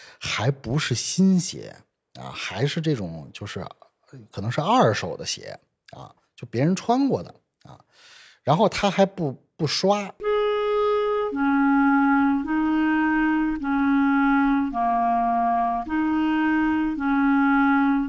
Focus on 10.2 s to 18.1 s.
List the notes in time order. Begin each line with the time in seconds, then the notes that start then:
10.20 G#4
11.32 C#4
12.43 D#4
13.60 C#4
14.71 A#3
15.86 D#4
16.96 C#4